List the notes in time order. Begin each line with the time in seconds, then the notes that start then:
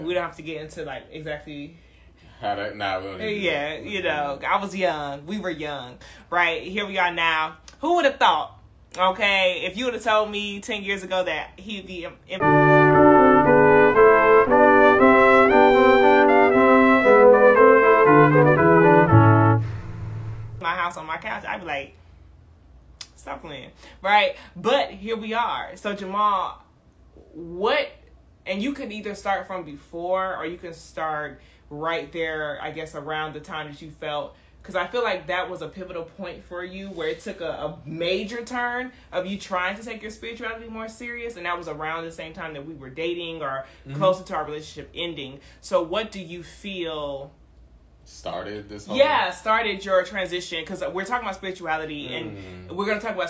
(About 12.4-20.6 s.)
12.40 D3 D4 F#4 D5
12.93 D4 A4
13.17 C4
13.43 B3 G#4 B4
13.94 A3 E4 A4 C5
14.46 B3 D4 G4 D5
14.97 C4 E5
15.49 B3 D4 G5
15.73 C4
16.02 D4
16.28 F5
16.50 C4 E5
17.02 G#3 B3 B4
17.32 D5
17.55 A3 C4 C5
17.82 E4 A4
18.05 D3 F4 B4
18.30 B3 G#4 C5
18.44 F#4 D5
18.55 E3 E4 G#4 B4
18.83 D4
19.07 A2 C#4 E4 A4